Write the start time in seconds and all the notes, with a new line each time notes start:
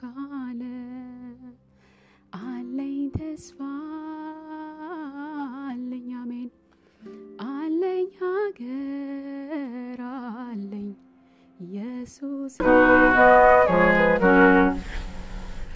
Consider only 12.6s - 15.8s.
12.60 B2 D#4 F#4 B4
13.12 B3 D#5
13.66 F3 G#3 G#4 C#5
13.96 B4
14.18 F#3 C#4 F#4 A#4